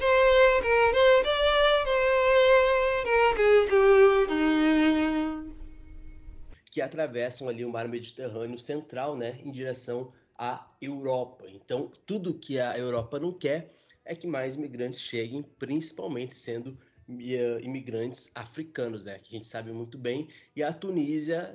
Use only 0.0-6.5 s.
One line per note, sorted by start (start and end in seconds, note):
0.00 0.61 C5
0.62 0.92 A#4
0.92 1.23 C5
1.24 1.85 D5
1.85 3.04 C5
3.04 3.35 A#4
3.36 3.67 G#4
3.69 4.28 G4
4.28 5.50 D#4